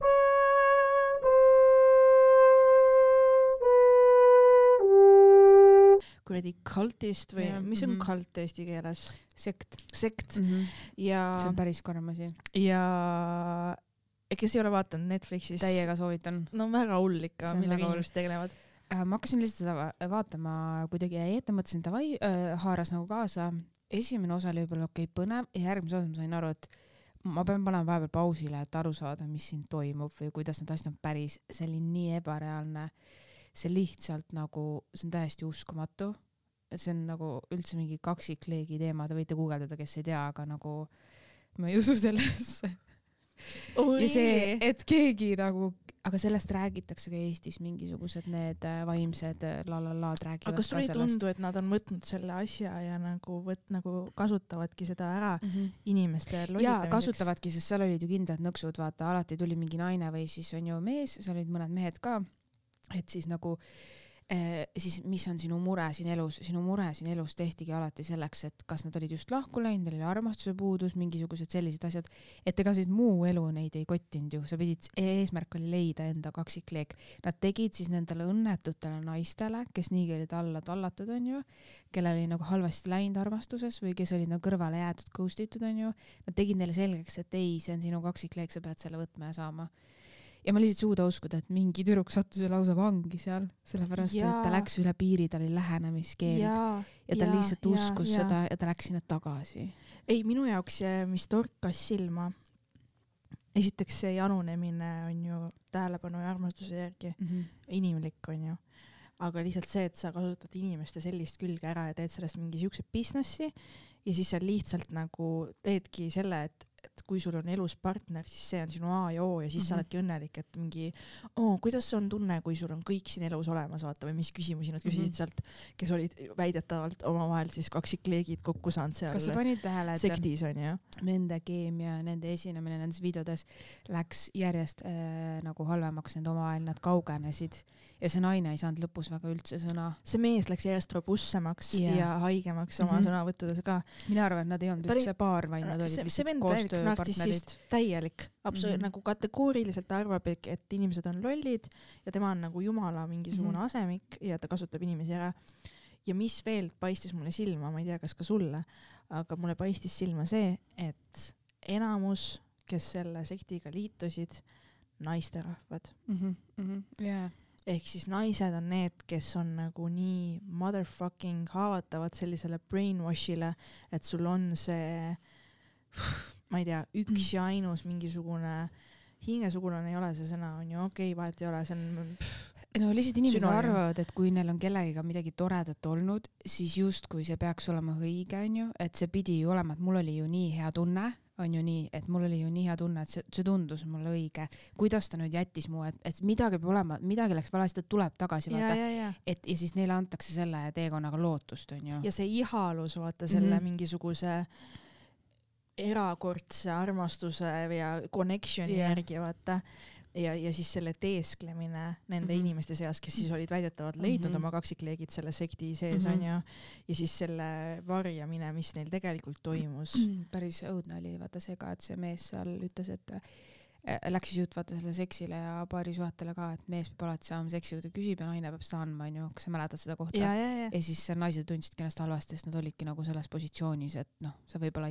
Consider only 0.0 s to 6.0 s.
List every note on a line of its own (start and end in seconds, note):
0.01 1.21 C#5
1.22 3.60 C5
3.60 4.79 B4
4.79 5.99 G4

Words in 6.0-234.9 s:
kuradi kultist või Jah, mis on mhm. kult eesti keeles? sekt. sekt see ja, on päris karm asi. ja kes ei ole vaadanud Netflixis, täiega soovitan. no väga hull ikka, millega inimesed tegelevad. Äh, ma hakkasin lihtsalt seda va- vaatama, kuidagi jäi ette, mõtlesin davai äh,, haaras nagu kaasa. esimene osa oli võib-olla okei okay, põnev ja järgmise osa ma sain aru, et ma pean panema vahepeal pausile, et aru saada, mis siin toimub või kuidas need asjad on päris, see oli nii ebareaalne. see lihtsalt nagu, see on täiesti uskumatu. see on nagu üldse mingi kaksikleegi teema, te võite guugeldada, kes ei tea, aga nagu ma ei usu sellesse. Ja see, et keegi nagu, aga sellest räägitakse ka Eestis, mingisugused need äh, vaimsed äh, la-la-laad räägivad aga kas sulle ei tundu, et nad on võtnud selle asja ja nagu võt-, nagu kasutavadki seda ära Mm -hmm. inimeste jaa, lollitamiseks? kasutavadki, sest seal olid ju kindlad nõksud, vaata, alati tuli mingi naine või siis on ju mees, seal olid mõned mehed ka, et siis nagu eh, siis mis on sinu mure siin elus, sinu mure siin elus tehtigi alati selleks, et kas nad olid just lahku läinud, neil oli armastuse puudus, mingisugused sellised asjad, et ega siis muu elu neid ei kottinud ju, sa pidid, eesmärk oli leida enda kaksikleek. Nad tegid siis nendele õnnetutele naistele, kes niigi olid alla tallatud, onju, kellel oli nagu halvasti läinud armastuses või kes olid nagu kõrvale jäetud, ghost itud, onju, nad tegid neile selgeks, et ei, see on sinu kaksikleek, sa pead selle võtma ja saama. Ja ma lihtsalt ei suuda uskuda, et mingi tüdruk sattus ju lausa vangi seal, sellepärast et Jaa. ta läks üle piiri, tal oli lähenemiskeeld ja, ja, ja ta ja, lihtsalt ja, uskus ja. seda ja ta läks sinna tagasi. ei, minu jaoks, mis torkas silma, esiteks see janunemine on ju tähelepanu ja armastuse järgi Mm -hmm. inimlik, on ju. aga lihtsalt see, et sa kasutad inimeste sellist külge ära ja teed sellest mingi siukse businessi ja siis sa lihtsalt nagu teedki selle, et, et kui sul on elus partner, siis see on sinu A ja O ja siis mm -hmm. sa Mhm. oledki õnnelik, et mingi oo, kuidas on tunne, kui sul on kõik siin elus olemas, vaata või mis küsimusi nad küsisid mm. -hmm. sealt, kes olid väidetavalt omavahel siis kaksikleegid kokku saanud seal kas sa panid tähele, et sektis on ju. nende keemia, nende esinemine nendes videodes läks järjest äh, nagu halvemaks, nende omavahel nad kaugenesid ja see naine ei saanud lõpus väga üldse sõna. see mees läks järjest robustsemaks yeah. ja haigemaks oma mm. -hmm. sõnavõttudes ka. mina arvan, et nad ei olnud üldse paar, vaid nad olid see, lihtsalt koostööpartnerid. nartsissist, täielik, absoluutselt mm -hmm. nagu kategooriliselt arvab, et inimesed on lollid ja tema on nagu jumala mingisugune mm. -hmm. asemik ja ta kasutab inimesi ära. ja mis veel paistis mulle silma, ma ei tea, kas ka sulle, aga mulle paistis silma see, et enamus, kes selle sektiga liitusid, naisterahvad jaa, ehk siis naised on need, kes on nagu nii motherfucking haavatavad sellisele brainwash'ile, et sul on see ma ei tea, üks ja ainus mingisugune hingesugulane ei ole see sõna, on ju, okei okay,, vahet ei ole, see on, no lihtsalt inimesed Sünonüüm. arvavad, et kui neil on kellegiga midagi toredat olnud, siis justkui see peaks olema õige, on ju, et see pidi ju olema, et mul oli ju nii hea tunne, on ju nii, et mul oli ju nii hea tunne, et see, see tundus mulle õige. kuidas ta nüüd jättis mu, et, et midagi peab olema, midagi läks valesti, ta tuleb tagasi, vaata. et ja siis neile antakse selle teekonnaga lootust, on ju. ja see ihalus, vaata selle mm. -hmm. mingisuguse erakordse armastuse ja connection'i yeah. järgi, vaata. ja, ja siis selle teesklemine nende mm. -hmm. inimeste seas, kes siis olid väidetavalt leidnud mm. -hmm. oma kaksikleegid selle sekti sees mm, -hmm. on ju. ja siis selle varjamine, mis neil tegelikult toimus. päris õudne oli vaata see ka, et see mees seal ütles, et läks siis jutt vaata sellele seksile ja paarisuhetele ka, et mees peab alati saama seksi, kui ta küsib ja naine peab seda andma, onju, kas sa mäletad seda kohta? ja, ja, ja. siis naised tundsidki ennast halvasti, sest nad olidki nagu selles positsioonis, et noh, sa võib-olla